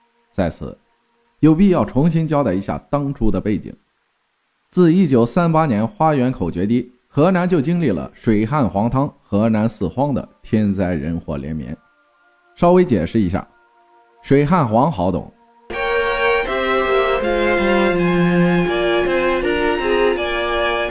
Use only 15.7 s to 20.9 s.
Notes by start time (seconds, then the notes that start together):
15.70 A#3 A#4 C#5 G5
16.43 C4 G4 C5 E5
16.85 A#3
17.20 G#3 F4 F5
17.58 G3
17.91 F3
17.98 G#5
18.66 A#3 D5
19.05 C4 C5
19.41 D4 A#4 A#5
19.79 C4 G#4
20.15 A#3 D5 G#5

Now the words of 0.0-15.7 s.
在此，有必要重新交代一下当初的背景。自1938年花园口决堤，河南就经历了水旱黄汤、河南四荒的天灾人祸连绵。稍微解释一下，水旱黄好懂，